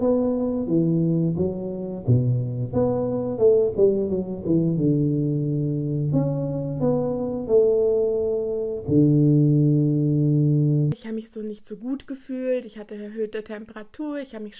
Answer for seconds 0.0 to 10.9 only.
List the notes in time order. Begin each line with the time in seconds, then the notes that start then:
0.00 B3
0.67 E3
1.37 F#3
2.07 B2
2.73 B3
3.38 A3
3.77 G3
4.09 F#3
4.45 E3
4.77 D3
6.12 C#4
6.80 B3
7.47 A3
8.88 D3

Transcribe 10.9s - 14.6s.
Ich habe mich so nicht so gut gefühlt, ich hatte erhöhte Temperatur, ich habe mich